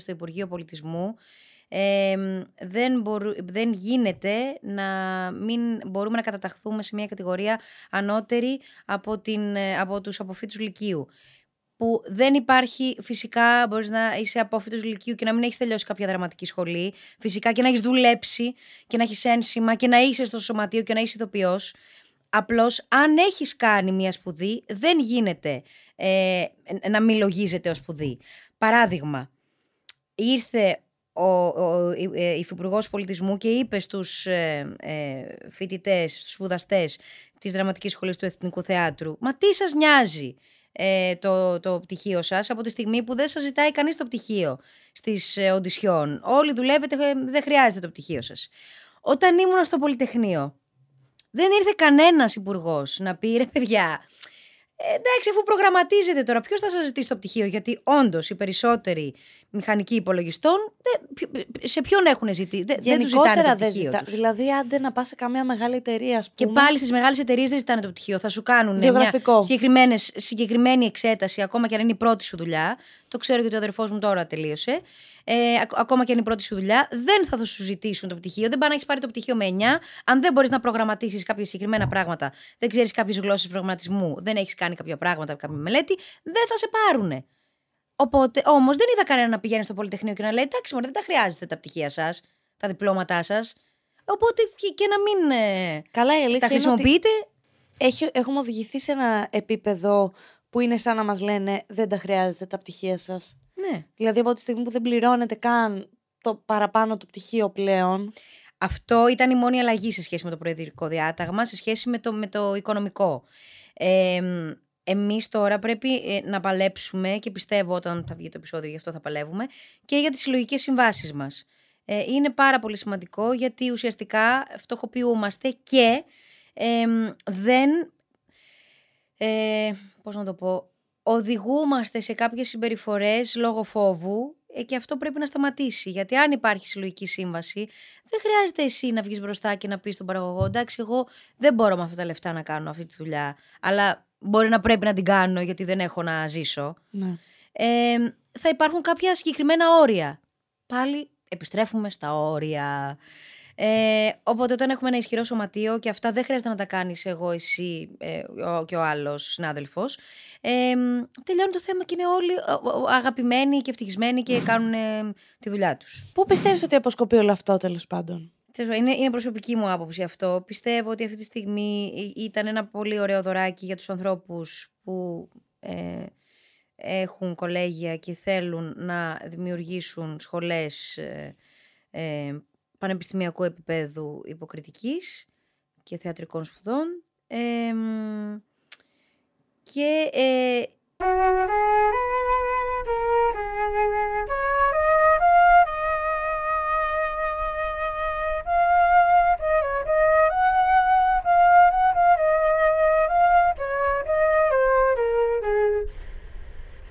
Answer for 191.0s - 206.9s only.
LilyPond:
\new Staff \with { instrumentName = "flute" } { \time 4/4 \tempo 4 = 129 fis'4 gis'4 b'2 | ais'4 gis'2 cis''4 | dis''4 f''4 dis''2~ | dis''1 |
f''2 dis''8 cis''8 dis''4 | fis''2 f''4 fis''8 f''8 | dis''2 f''4 cis''4 | dis''4 c''4 ais'4 gis'4 | }